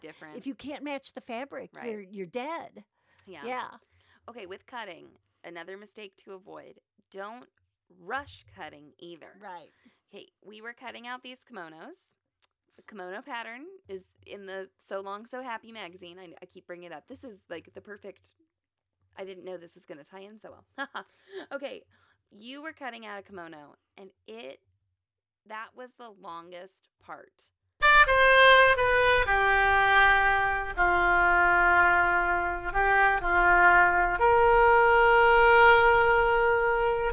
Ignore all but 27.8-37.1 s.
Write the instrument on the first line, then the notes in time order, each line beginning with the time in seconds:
oboe
27.81 D5
28.06 C5
28.76 B4
29.26 G4
30.76 F4
32.72 G4
33.21 F4
34.19 A#4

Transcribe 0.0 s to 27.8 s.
different. If you can't match the fabric, Right. you're you're dead. yeah. yeah. Okay, with cutting, another mistake to avoid. Don't rush cutting either. Right. Okay, we were cutting out these kimonos. The kimono pattern is in the So Long So Happy magazine. I, I keep bringing it up. This is like the perfect. I didn't know this was going to tie in so well. okay, you were cutting out a kimono, and it that was the longest part